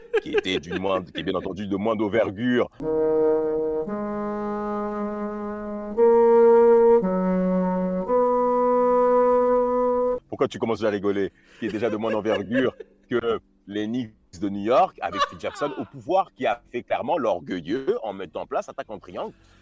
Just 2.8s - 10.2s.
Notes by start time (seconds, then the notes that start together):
2.80 D#3
3.85 G#3
5.95 A#3
7.01 F#3
8.05 B3